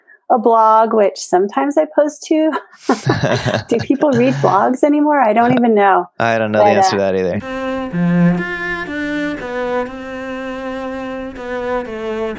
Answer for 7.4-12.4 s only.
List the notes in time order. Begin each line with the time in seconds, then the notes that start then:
7.41 C4
7.92 F3
8.38 F4
8.86 D4
9.40 B3
9.87 C4
11.36 B3
11.85 A3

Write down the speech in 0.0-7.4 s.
a blog, which sometimes I post to. Do people read blogs anymore? I don't even know. I don't know but, the answer uh, to that either.